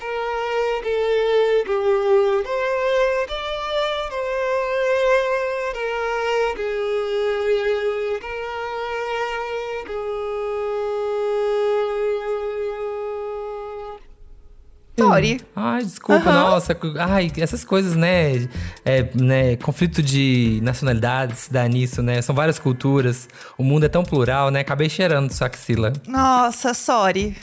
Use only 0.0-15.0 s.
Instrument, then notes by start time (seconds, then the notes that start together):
violin
0.00 A#4
0.83 A4
1.66 G4
2.45 C5
3.28 D5
4.09 C5
5.73 A#4
6.56 G#4
8.21 A#4
9.87 G#4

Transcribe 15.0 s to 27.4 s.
sorry. Ai, desculpa, Aham. nossa. Ai, essas coisas, né? É, né? Conflito de nacionalidades dá nisso, né? São várias culturas. O mundo é tão plural, né? Acabei cheirando sua axila. Nossa, sorry.